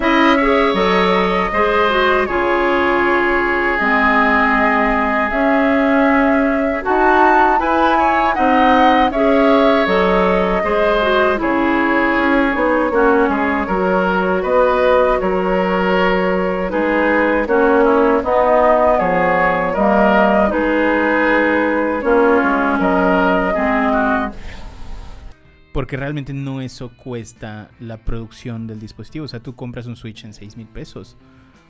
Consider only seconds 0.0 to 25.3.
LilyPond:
<<
  \new Staff \with { instrumentName = "flute" } { \time 4/4 \tempo 4 = 79 e''4 dis''2 cis''4~ | cis''4 dis''2 e''4~ | e''4 a''4 gis''4 fis''4 | e''4 dis''2 cis''4~ |
cis''2. dis''4 | cis''2 b'4 cis''4 | dis''4 cis''4 dis''4 b'4~ | b'4 cis''4 dis''2 | }
  \new Staff \with { instrumentName = "oboe" } { \time 4/4 dis''8 cis''4. c''4 gis'4~ | gis'1~ | gis'4 fis'4 b'8 cis''8 dis''4 | cis''2 c''4 gis'4~ |
gis'4 fis'8 gis'8 ais'4 b'4 | ais'2 gis'4 fis'8 e'8 | dis'4 gis'4 ais'4 gis'4~ | gis'4 f'4 ais'4 gis'8 fis'8 | }
  \new Staff \with { instrumentName = "clarinet" } { \time 4/4 e'8 gis'8 a'4 gis'8 fis'8 f'4~ | f'4 c'2 cis'4~ | cis'4 fis'4 e'4 dis'4 | gis'4 a'4 gis'8 fis'8 e'4~ |
e'8 dis'8 cis'4 fis'2~ | fis'2 dis'4 cis'4 | b2 ais4 dis'4~ | dis'4 cis'2 c'4 | }
  \new Staff \with { instrumentName = "bassoon" } { \time 4/4 cis'4 fis4 gis4 cis4~ | cis4 gis2 cis'4~ | cis'4 dis'4 e'4 c'4 | cis'4 fis4 gis4 cis4 |
cis'8 b8 ais8 gis8 fis4 b4 | fis2 gis4 ais4 | b4 f4 g4 gis4~ | gis4 ais8 gis8 fis4 gis4 | }
>>